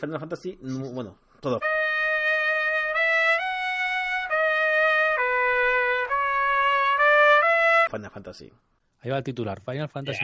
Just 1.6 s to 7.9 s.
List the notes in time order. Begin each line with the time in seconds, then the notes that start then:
1.61 D#5
2.94 E5
3.38 F#5
4.29 D#5
5.17 B4
6.08 C#5
6.98 D5
7.42 E5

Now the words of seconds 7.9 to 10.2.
Final Fantasy. Ahí va el titular, Final Fantasy